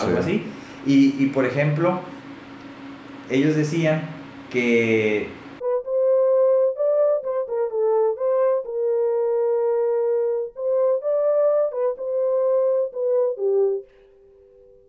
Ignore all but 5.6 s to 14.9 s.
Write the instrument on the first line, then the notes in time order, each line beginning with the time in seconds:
horn
5.60 B4
5.84 C5
6.76 D5
7.23 C5
7.47 A#4
7.70 A4
8.16 C5
8.64 A#4
10.55 C5
11.01 D5
11.71 B4
11.97 C5
12.92 B4
13.37 G4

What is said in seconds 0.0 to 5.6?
Algo así. Y, y, por ejemplo, ellos decían que